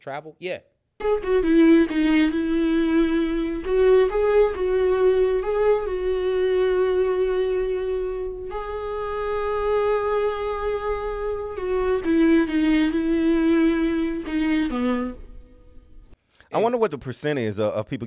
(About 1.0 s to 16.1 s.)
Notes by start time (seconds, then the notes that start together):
1.00 G#4
1.23 F#4
1.43 E4
1.89 D#4
2.31 E4
3.65 F#4
4.10 G#4
4.54 F#4
5.42 G#4
5.85 F#4
8.50 G#4
11.57 F#4
12.04 E4
12.47 D#4
12.91 E4
14.26 D#4
14.70 B3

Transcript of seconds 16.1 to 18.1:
I wonder what the percent is of, of people